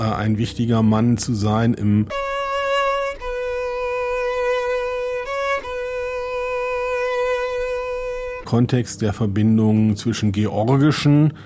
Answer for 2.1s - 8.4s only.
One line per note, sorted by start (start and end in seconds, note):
2.10 3.15 C#5
3.20 5.25 B4
5.25 5.60 C#5
5.63 8.42 B4